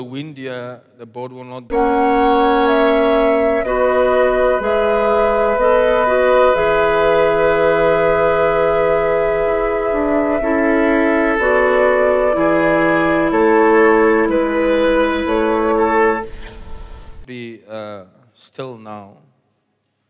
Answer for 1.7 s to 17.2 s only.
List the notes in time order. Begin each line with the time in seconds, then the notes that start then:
1.70 A#3 C#4 C#5 F#5
2.67 E5
3.63 B3 F#4 B4 D#5
4.60 G#3 G#4 E5
5.56 B3 A4 D#5
6.06 F#4
6.53 E3 G#4 E5
9.46 E4
9.92 D4
10.40 C#4 E4 A4
11.37 B3 F#4 D5
12.32 E3 E4 G#4
13.30 A3 A4 C#5
14.28 G#3 B4
15.25 A3 C#5
15.76 A4